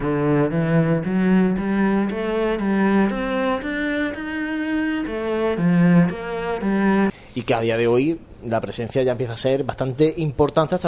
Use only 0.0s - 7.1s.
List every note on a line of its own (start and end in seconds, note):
0.00 0.51 D3
0.51 1.02 E3
1.04 1.56 F#3
1.58 2.09 G3
2.10 2.59 A3
2.59 3.10 G3
3.10 3.61 C4
3.61 4.13 D4
4.14 5.04 D#4
5.07 5.57 A3
5.57 6.09 F3
6.09 6.61 A#3
6.61 7.10 G3